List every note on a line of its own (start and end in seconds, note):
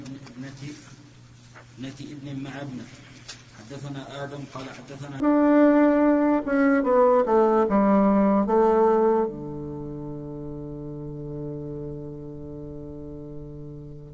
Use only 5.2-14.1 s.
5.20 6.42 D4
6.45 6.83 C#4
6.83 7.23 B3
7.25 7.66 A3
7.69 8.46 G3
8.46 9.27 A3
9.27 14.13 D3